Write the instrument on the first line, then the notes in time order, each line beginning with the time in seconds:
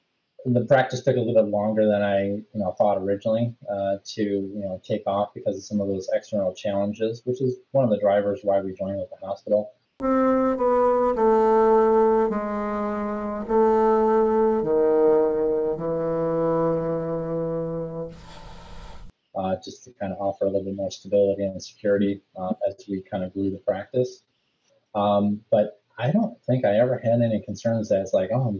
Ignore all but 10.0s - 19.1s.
bassoon
10.00 C4
10.57 B3
11.15 A3
12.29 G#3
13.47 A3
14.62 D#3
15.76 E3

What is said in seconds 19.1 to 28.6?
uh, just to kind of offer a little bit more stability and security uh, as we kind of grew the practice. Um, but I don't think I ever had any concerns that it's like, oh, I'm